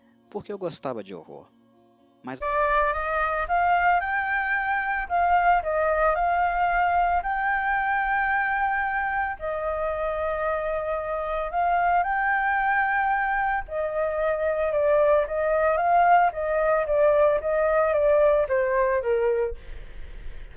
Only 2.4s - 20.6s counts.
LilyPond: \new Staff \with { instrumentName = "flute" } { \time 4/4 \tempo 4 = 112 d''4 dis''4 f''4 g''4~ | g''4 f''4 dis''4 f''4~ | f''4 g''2.~ | g''4 dis''2.~ |
dis''4 f''4 g''2~ | g''4 dis''2 d''4 | dis''4 f''4 dis''4 d''4 | dis''4 d''4 c''4 ais'4 | }